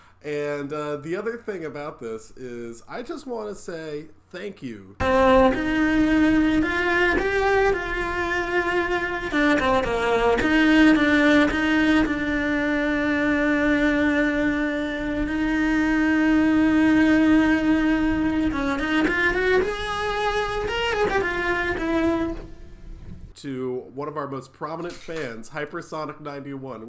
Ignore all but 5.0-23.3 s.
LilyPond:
\new Staff \with { instrumentName = "cello" } { \time 4/4 \tempo 4 = 111 c'4 dis'2 f'4 | g'4 f'2. | d'8 c'8 ais4 dis'4 d'4 | dis'4 d'2.~ |
d'2. dis'4~ | dis'1~ | dis'4 cis'8 dis'8 f'8 fis'8 gis'4~ | gis'4 ais'8 gis'16 g'16 f'4 e'4 | }